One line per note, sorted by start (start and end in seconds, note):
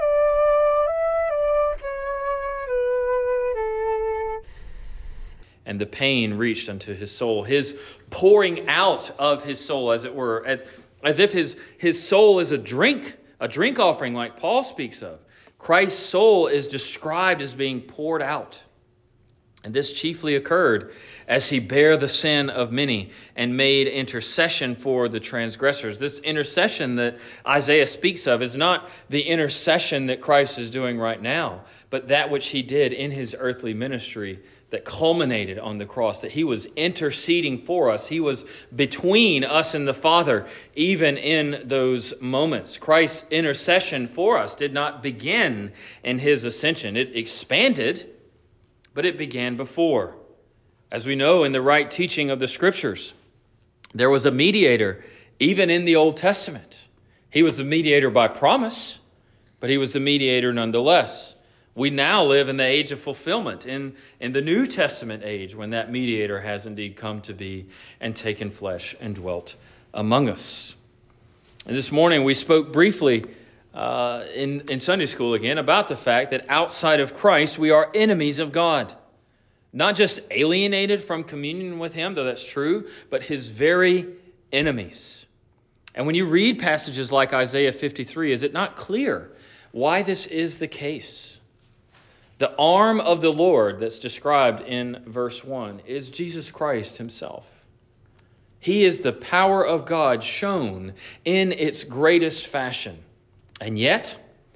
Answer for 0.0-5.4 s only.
0.00 0.87 D5
0.87 1.30 E5
1.30 1.74 D5
1.81 2.67 C#5
2.67 3.54 B4
3.54 4.42 A4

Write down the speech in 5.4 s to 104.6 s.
and the pain reached unto his soul. His pouring out of his soul, as it were, as, as if his, his soul is a drink, a drink offering like Paul speaks of. Christ's soul is described as being poured out. And this chiefly occurred as he bare the sin of many and made intercession for the transgressors. This intercession that Isaiah speaks of is not the intercession that Christ is doing right now, but that which he did in his earthly ministry that culminated on the cross, that he was interceding for us. He was between us and the Father, even in those moments. Christ's intercession for us did not begin in his ascension, it expanded, but it began before. As we know in the right teaching of the Scriptures, There was a mediator even in the Old Testament. He was the mediator by promise, but he was the mediator nonetheless. We now live in the age of fulfillment, in, in the New Testament age, when that mediator has indeed come to be and taken flesh and dwelt among us. And this morning we spoke briefly uh, in, in Sunday school again about the fact that outside of Christ we are enemies of God. Not just alienated from communion with Him, though that's true, but His very enemies. And when you read passages like Isaiah 53, is it not clear why this is the case? The arm of the Lord that's described in verse 1 is Jesus Christ Himself. He is the power of God shown in its greatest fashion. And yet,